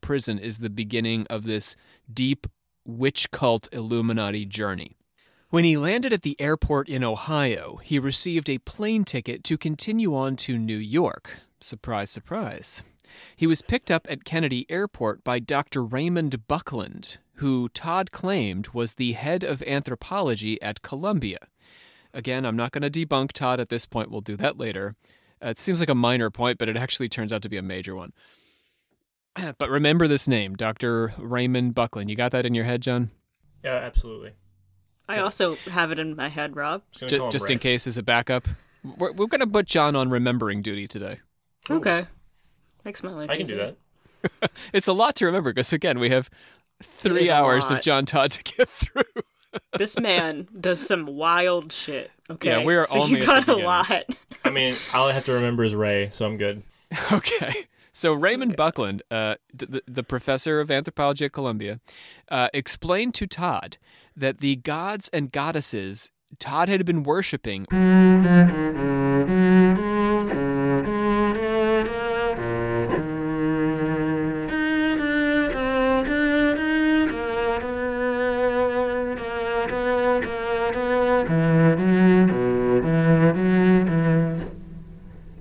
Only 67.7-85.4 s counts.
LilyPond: \new Staff \with { instrumentName = "cello" } { \time 4/4 \tempo 4 = 115 fis4 f8 dis8 cis4 fis4 | gis4 cis4 gis4 a4 | ais4 ais,4 dis2~ | dis4 dis'4 d'4 c'4 |
d'4 dis'4 ais4 b4~ | b2 ais4 b4 | ais4 b4 e4 fis4 | b,4 e4 fis4 e4 | }